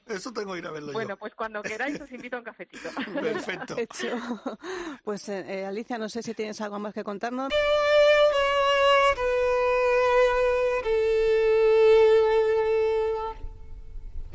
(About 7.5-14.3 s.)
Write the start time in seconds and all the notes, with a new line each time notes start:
7.50 D5
8.32 C#5
9.16 B4
10.83 A4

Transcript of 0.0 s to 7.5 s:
Eso tengo que ir a verlo bueno, yo. pues cuando queráis os invito a un cafetito. Perfecto. Hecho. Pues eh, eh, Alicia, no sé si tienes algo más que contarnos.